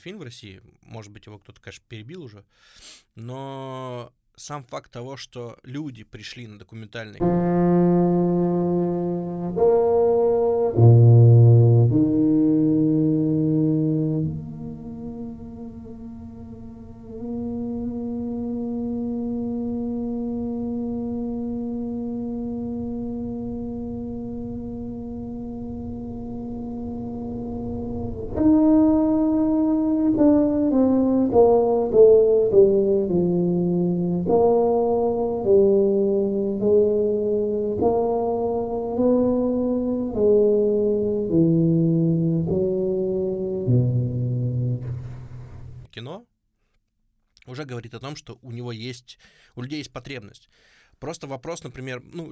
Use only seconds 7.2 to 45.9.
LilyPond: \new Staff \with { instrumentName = "tuba" } { \time 4/4 \tempo 4 = 51 f2 ais4 ais,4 | dis2 ais2~ | ais1~ | ais1~ |
ais2 dis'4. d'8 | c'8 ais8 a8 g8 f4 ais4 | g4 gis4 ais4 b4 | gis4 e4 fis4 b,4 | }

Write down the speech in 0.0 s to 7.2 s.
фильм в России. Может быть, его кто-то, конечно, перебил уже. Но сам факт того, что люди пришли на документальное